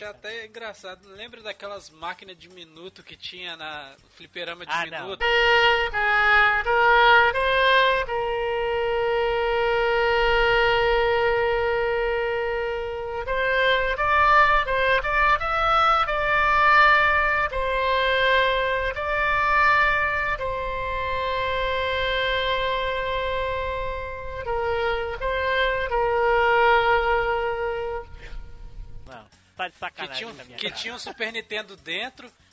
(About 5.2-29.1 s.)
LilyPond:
\new Staff \with { instrumentName = "oboe" } { \time 4/4 \tempo 4 = 84 ais'4 gis'4 ais'4 c''4 | ais'1~ | ais'2.~ ais'16 c''8.~ | c''16 d''4 c''8 d''8 e''4 d''8.~ |
d''4~ d''16 c''2 d''8.~ | d''4~ d''16 c''2~ c''8.~ | c''2. ais'4 | c''4 ais'2. | }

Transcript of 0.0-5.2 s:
achar até engraçado. Lembra daquelas máquinas de minuto que tinha na fliperama de Ah, não, minuto?